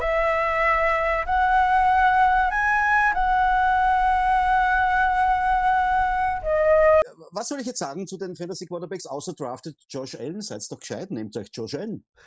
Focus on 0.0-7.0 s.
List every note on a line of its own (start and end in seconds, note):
0.00 1.25 E5
1.25 2.50 F#5
2.50 3.13 G#5
3.13 6.41 F#5
6.42 7.02 D#5